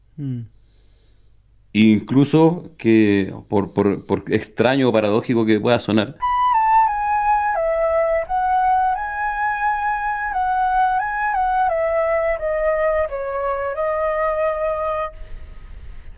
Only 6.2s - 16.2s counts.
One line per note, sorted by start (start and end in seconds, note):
6.20 6.53 B5
6.53 6.86 A5
6.86 7.55 G#5
7.55 8.24 E5
8.27 8.95 F#5
8.95 10.32 G#5
10.32 10.99 F#5
10.99 11.33 G#5
11.34 11.68 F#5
11.69 12.38 E5
12.38 13.07 D#5
13.09 13.74 C#5
13.74 15.12 D#5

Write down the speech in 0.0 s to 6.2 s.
Mm. Incluso que, por, por, por extraño o paradójico que pueda sonar,